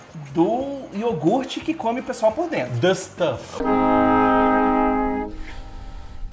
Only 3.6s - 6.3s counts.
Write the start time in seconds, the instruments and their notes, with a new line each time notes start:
3.60 bassoon G#2, clarinet C4, oboe D#4, flute G#4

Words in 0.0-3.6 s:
do iogurte que come o pessoal por dentro. The Stuff.